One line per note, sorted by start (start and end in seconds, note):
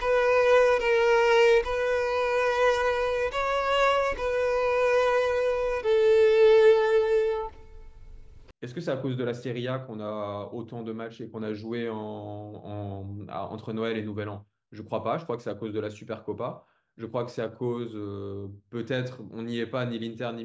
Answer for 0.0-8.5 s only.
0.00 0.79 B4
0.79 1.62 A#4
1.64 3.31 B4
3.31 4.15 C#5
4.17 5.82 B4
5.82 7.49 A4